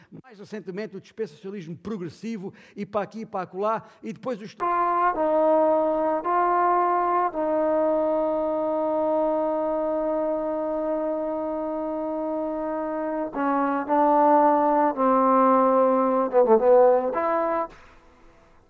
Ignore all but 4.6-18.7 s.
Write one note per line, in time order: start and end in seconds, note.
4.60 5.14 F4
5.14 6.23 D#4
6.23 7.32 F4
7.32 13.32 D#4
13.34 13.86 C#4
13.86 14.95 D4
14.95 16.31 C4
16.31 16.44 B3
16.44 16.58 A3
16.58 17.12 B3
17.14 17.69 E4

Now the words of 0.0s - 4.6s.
mais recentemente o dispensacionalismo progressivo, e para aqui e para acolá, e depois os que